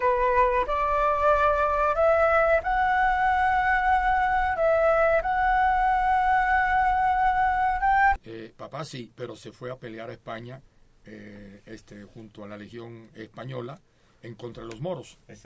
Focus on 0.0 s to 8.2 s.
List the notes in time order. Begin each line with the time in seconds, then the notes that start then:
0.00 B4
0.66 D5
1.95 E5
2.63 F#5
4.56 E5
5.22 F#5
7.81 G5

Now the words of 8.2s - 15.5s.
Eh, papá sí, pero se fue a pelear a España eh, este, junto a la Legión Española en contra de los moros.